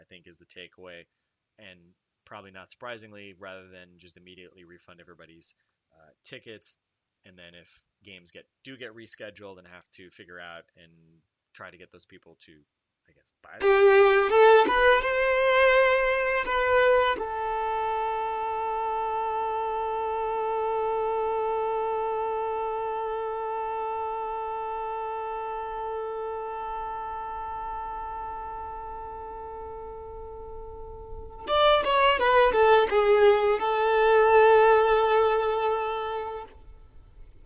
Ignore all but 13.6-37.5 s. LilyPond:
\new Staff \with { instrumentName = "violin" } { \time 4/4 \tempo 4 = 84 g'4 a'8 b'8 c''2 | b'4 a'2.~ | a'1~ | a'1~ |
a'1~ | a'1~ | a'4 d''8 cis''8 b'8 a'8 gis'4 | a'1 | }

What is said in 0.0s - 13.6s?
I think is the takeaway, and probably not surprisingly, rather than just immediately refund everybody's uh, tickets, and then if games get do get rescheduled and have to figure out and try to get those people to I guess buy